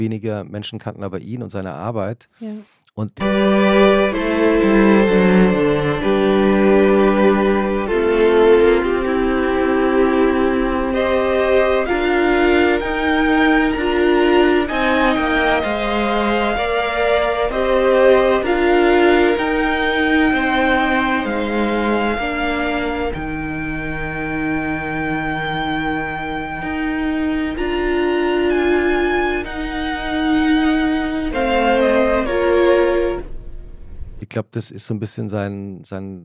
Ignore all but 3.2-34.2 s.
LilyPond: <<
  \new Staff \with { instrumentName = "violin" } { \time 4/4 \tempo 4 = 64 d''4 c''2 b'4~ | b'4 a'4 g'2~ | g'16 dis''4 f''4 g''4 ais''8.~ | ais''16 gis''8 g''8 f''2 dis''8.~ |
dis''16 f''4 g''2 f''8.~ | f''4~ f''16 g''2~ g''8.~ | g''2 ais''4 gis''4 | fis''2 f''8 dis''8 cis''4 | }
  \new Staff \with { instrumentName = "violin" } { \time 4/4 b'4 a'2 g'4~ | g'4 f'4~ f'16 e'4.~ e'16~ | e'16 c''4 ais'2~ ais'8.~ | ais'16 dis''2 d''4 c''8.~ |
c''16 ais'2 c''4.~ c''16~ | c''16 ais'2.~ ais'8.~ | ais'1~ | ais'2 c''4 ais'4 | }
  \new Staff \with { instrumentName = "viola" } { \time 4/4 g'4 e'4 d'2~ | d'4 c'2.~ | c'16 g'4 f'4 dis'4 f'8.~ | f'16 dis'4 c''4 ais'4 g'8.~ |
g'16 f'4 dis'2~ dis'8.~ | dis'16 d'4 dis'2~ dis'8.~ | dis'2 f'2 | dis'2 c'4 f'4 | }
  \new Staff \with { instrumentName = "cello" } { \time 4/4 g4 a8 g8 fis8 d8 g4~ | g4 a8. ais16 c'2~ | c'4~ c'16 d'4 dis'4 d'8.~ | d'16 c'8 ais8 gis4 ais4 c'8.~ |
c'16 d'4 dis'4 c'4 gis8.~ | gis16 ais4 dis2~ dis8.~ | dis4 dis'4 d'2 | dis'2 a4 ais4 | }
>>